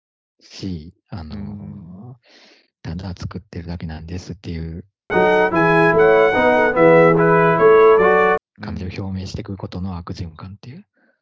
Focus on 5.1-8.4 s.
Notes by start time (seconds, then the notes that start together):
5.10 F#3 D#4 A4 F#5
5.50 E3 E4 G#4 G#5
5.93 A3 C#5 F#5
6.33 B3 D#4 B4
6.55 A4
6.72 E3 B3 G#4 E5
7.17 E4 B4
7.58 A3 A4 C#5
7.97 F#3 F#4 D5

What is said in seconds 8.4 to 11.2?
感じを表明していくことの悪循環っていう